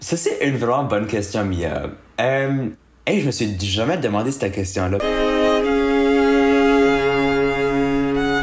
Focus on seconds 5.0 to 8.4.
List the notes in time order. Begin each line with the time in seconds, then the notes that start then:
5.00 C4 D#4 G#4 D#5
5.62 C#4 F5
6.85 C#3
8.15 F#5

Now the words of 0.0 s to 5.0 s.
Ça, c'est une vraiment bonne question, Mia. Euh, hey, je me suis jamais demandé cette question-là.